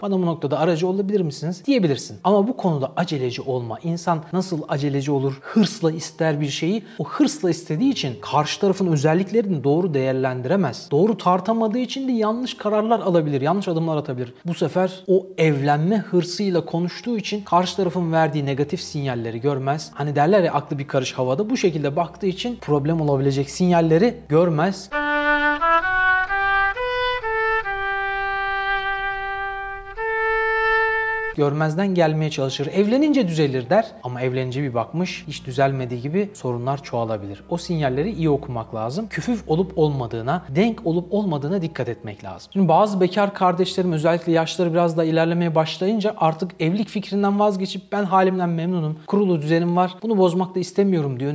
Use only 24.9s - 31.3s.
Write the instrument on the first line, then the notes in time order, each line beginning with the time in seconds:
oboe
24.91 D4
25.59 E4
25.81 F#4
26.28 G4
26.75 B4
27.22 A4
27.63 G4
29.96 A4